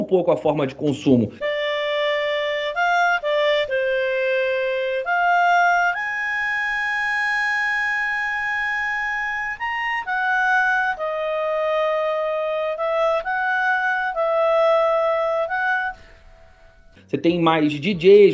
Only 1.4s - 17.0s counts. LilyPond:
\new Staff \with { instrumentName = "clarinet" } { \time 4/4 \tempo 4 = 132 d''2. f''4 | d''4 c''2. | f''2 gis''2~ | gis''1~ |
gis''2 ais''4 fis''4~ | fis''4 dis''2.~ | dis''4 e''4 fis''2 | e''2. fis''4 | }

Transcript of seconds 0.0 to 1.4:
um pouco a forma de consumo.